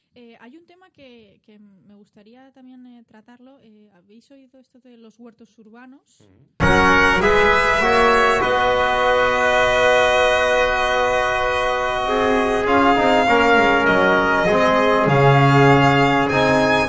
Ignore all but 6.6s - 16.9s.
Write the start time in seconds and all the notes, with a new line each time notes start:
6.60 F#3 C#4 A#4 F#5
7.20 G#3 G#4 B4 E5
7.79 A#3 F#4 C#5
8.41 B3 B4 D#5
12.05 C4 G#4
12.66 C#4 F4 F5
12.96 C4 D#4
13.28 A#3 C#4 A#4
13.57 G#3
13.85 F#3 D#5
14.46 G#3 C4 G#4
15.07 C#3 C#4 F5
16.29 C4 D#4 G#5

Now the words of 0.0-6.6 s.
Eh, hay un tema que, que me gustaría también eh, tratarlo. Eh, ¿Habéis oído esto de los huertos urbanos?